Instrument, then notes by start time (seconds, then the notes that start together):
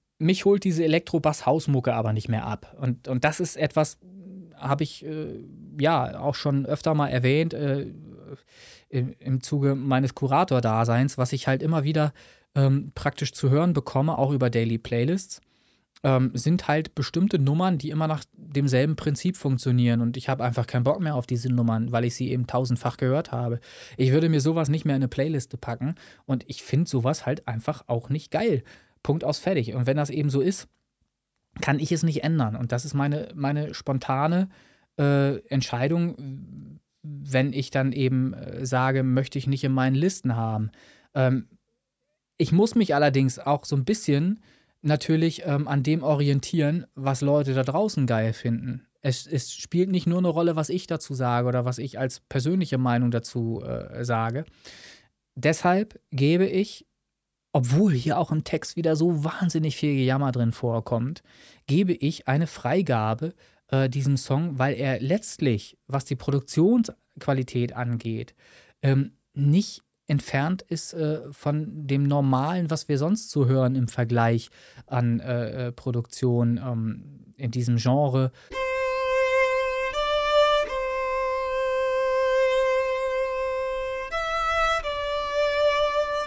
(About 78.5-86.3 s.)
violin
78.53 C5
79.93 D5
80.68 C5
84.10 E5
84.83 D5